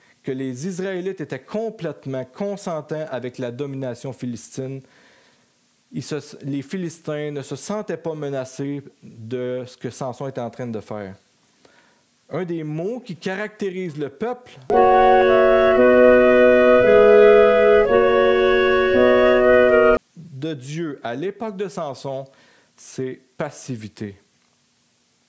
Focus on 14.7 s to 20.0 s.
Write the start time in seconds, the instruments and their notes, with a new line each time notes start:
14.70 tuba A#3, clarinet F#4 C#5, flute F#5
15.27 flute E5
15.76 tuba B3, clarinet B4, flute D#5
16.81 tuba G#3, clarinet G#4, flute E5
17.84 tuba A#3, clarinet F#4 C#5, flute C#5
18.93 tuba B3, flute D#5
19.44 clarinet B4
19.70 clarinet A#4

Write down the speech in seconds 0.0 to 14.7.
que les Israélites étaient complètement consentants avec la domination philistine. les Philistins ne se sentaient pas menacés de ce que Samson était en train de faire. Un des mots qui caractérise le peuple